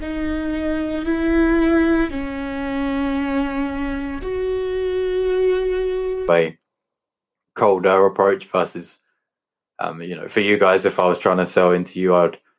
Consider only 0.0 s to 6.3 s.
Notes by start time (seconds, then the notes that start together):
0.00 D#4
1.05 E4
2.11 C#4
4.21 F#4